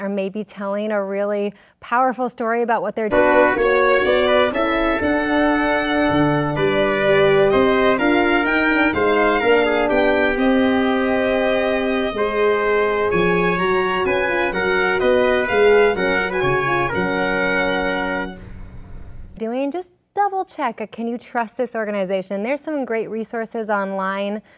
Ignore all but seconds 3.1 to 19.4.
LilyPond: <<
  \new Staff \with { instrumentName = "violin" } { \time 4/4 \tempo 4 = 126 b'4 cis''4 d''4 e''4 | fis''2.~ fis''16 d''8.~ | d''4~ d''16 dis''4 f''4 g''8.~ | g''16 f''2 g''4 dis''8.~ |
dis''1~ | dis''4 gis''4 ais''4 gis''4 | fis''4 dis''4 f''4 fis''8. gis''16~ | gis''4 fis''2. | }
  \new Staff \with { instrumentName = "trumpet" } { \time 4/4 fis'4 cis''4. b'8 a'4~ | a'2.~ a'16 b'8.~ | b'4~ b'16 c''4 ais'4.~ ais'16~ | ais'16 c''4 ais'8 gis'8 g'4.~ g'16~ |
g'2. c''4~ | c''4 cis''2 b'4 | ais'4 b'2 ais'8. b'16 | cis''4 ais'2. | }
  \new Staff \with { instrumentName = "horn" } { \time 4/4 d'4 fis'2 e'4 | d'1~ | d'16 g'2 f'4 dis'8 d'16~ | d'16 dis'4 d'2 c'8.~ |
c'2. gis'4~ | gis'2 fis'4. f'8 | fis'2 gis'4 cis'8 fis'8~ | fis'8 f'8 cis'2. | }
  \new Staff \with { instrumentName = "tuba" } { \time 4/4 b4 ais4 b4 cis'4 | d'2~ d'16 d4 g8.~ | g4~ g16 c'4 d'4 dis'8.~ | dis'16 gis4 ais4 b4 c'8.~ |
c'2. gis4~ | gis4 f4 fis4 cis'4 | fis4 b4 gis4 fis4 | cis4 fis2. | }
>>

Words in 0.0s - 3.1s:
are maybe telling a really powerful story about what they're